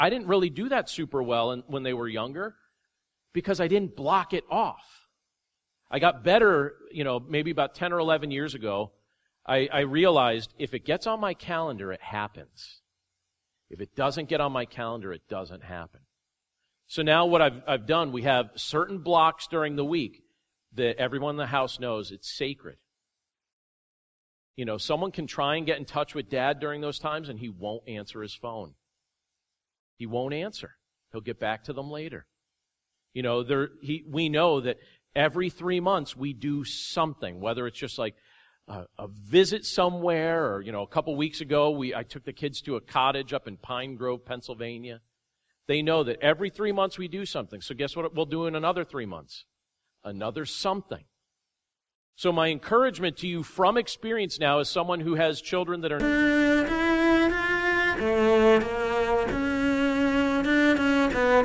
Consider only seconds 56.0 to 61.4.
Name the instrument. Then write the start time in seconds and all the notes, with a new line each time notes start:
cello
56.00 D4
56.67 E4
57.30 F4
57.99 A3
58.61 A#3
59.31 C#4
60.44 D4
60.77 C#4
61.13 B3